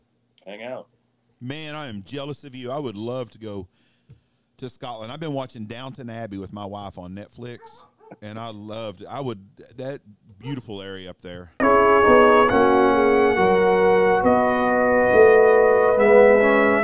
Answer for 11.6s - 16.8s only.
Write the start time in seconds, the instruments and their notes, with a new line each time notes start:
11.60 tuba C#4, trombone E4, horn G#4, trumpet C#5
12.02 tuba B3, trombone D#4
12.49 tuba A#3, trombone C#4, horn F#4, trumpet F#5
12.92 horn G#4
13.35 tuba F#3, trombone F#4, horn A#4
14.21 tuba B3, horn B4, trumpet D#5
15.12 tuba A3
15.95 tuba G#3, trombone B3, trumpet E5
16.40 trombone C#4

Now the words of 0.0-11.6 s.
hang out. Man, I am jealous of you. I would love to go to Scotland. I've been watching Downton Abbey with my wife on Netflix, and I loved. I would that beautiful area up there.